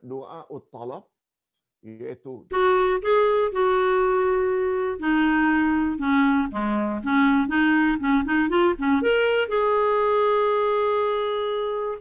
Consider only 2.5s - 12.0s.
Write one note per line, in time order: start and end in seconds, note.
2.51 3.01 F#4
3.01 3.51 G#4
3.52 4.99 F#4
4.99 5.98 D#4
5.98 6.48 C#4
6.51 7.01 G#3
7.03 7.47 C#4
7.47 7.97 D#4
7.99 8.24 C#4
8.24 8.49 D#4
8.49 8.74 F4
8.78 9.02 C#4
9.02 9.48 A#4
9.48 11.98 G#4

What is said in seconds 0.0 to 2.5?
doa ut-talab iaitu